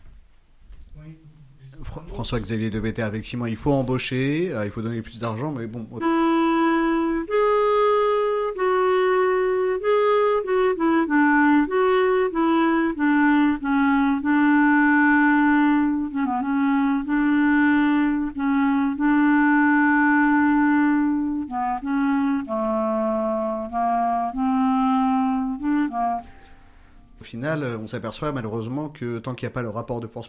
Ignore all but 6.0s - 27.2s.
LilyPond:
\new Staff \with { instrumentName = "clarinet" } { \time 4/4 \tempo 4 = 95 e'2 gis'2 | fis'2 gis'4 fis'8 e'8 | d'4 fis'4 e'4 d'4 | cis'4 d'2. |
cis'16 b16 cis'4 d'2 cis'8~ | cis'8 d'2.~ d'8~ | d'8 b8 cis'4 a2 | ais4 c'2 d'8 ais8 | }